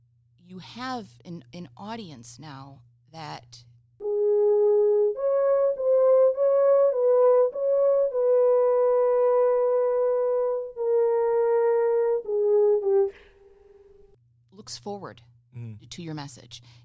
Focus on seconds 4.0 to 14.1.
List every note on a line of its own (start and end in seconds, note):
4.00 5.15 G#4
5.15 5.74 C#5
5.76 6.34 C5
6.34 6.92 C#5
6.92 7.51 B4
7.52 8.11 C#5
8.11 10.76 B4
10.76 12.23 A#4
12.25 12.81 G#4
12.81 13.10 G4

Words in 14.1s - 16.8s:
looks forward Mm. to your message.